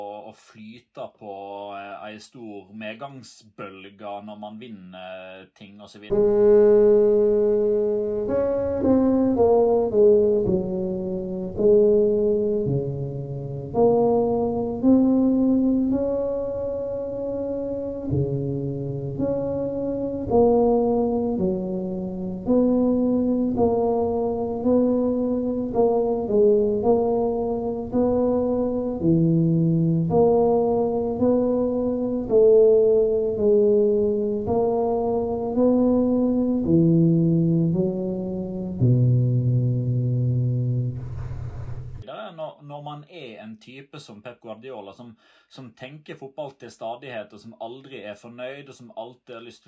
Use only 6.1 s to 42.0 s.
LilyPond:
\new Staff \with { instrumentName = "tuba" } { \time 4/4 \tempo 4 = 55 gis2 cis'8 c'8 ais8 gis8 | fis4 gis4 cis4 ais4 | c'4 cis'2 cis4 | cis'4 ais4 fis4 b4 |
ais4 b4 ais8 gis8 ais4 | b4 e4 ais4 b4 | a4 gis4 ais4 b4 | e4 fis4 b,2 | }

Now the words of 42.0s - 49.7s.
Når, når man er en type som Pep Guardiola, som, som, tenker fotball til stadighet, og som aldri er fornøyd, og som alltid har lyst